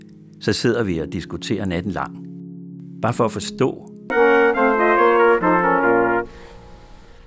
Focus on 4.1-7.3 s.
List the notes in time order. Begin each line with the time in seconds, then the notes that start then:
4.10 A#3 C#4 A#4 F#5
4.53 A3 C4 C5 F5
4.75 F4 D#5
4.96 A#3 C#5
5.18 A#4
5.39 F3 D#4 A4 C5
5.60 C#4 A#4
5.82 A#2 F4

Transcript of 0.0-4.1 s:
Så sidder vi og diskuterer natten lang. Bare for at forstå,